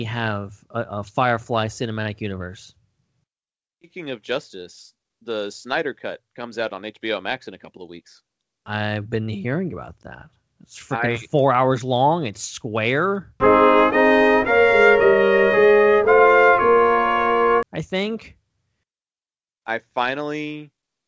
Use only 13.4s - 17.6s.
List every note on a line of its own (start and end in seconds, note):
13.40 13.92 G#3
13.40 13.92 C4
13.40 13.91 D#4
13.40 13.91 G#4
13.91 14.45 C4
13.91 14.45 D#4
13.91 14.44 G#4
13.91 14.44 D#5
14.45 14.72 A#3
14.45 15.52 A#4
14.45 16.06 C#5
14.45 14.98 F5
14.72 14.99 G#3
14.99 15.53 G3
14.99 16.05 D#5
15.52 16.03 G#3
15.52 16.05 G#4
16.03 16.56 A3
16.03 17.63 F4
16.03 16.59 C5
16.03 16.58 F5
16.58 17.63 A#3
16.58 17.63 A#4
16.58 17.63 C#5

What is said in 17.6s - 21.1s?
I think. I finally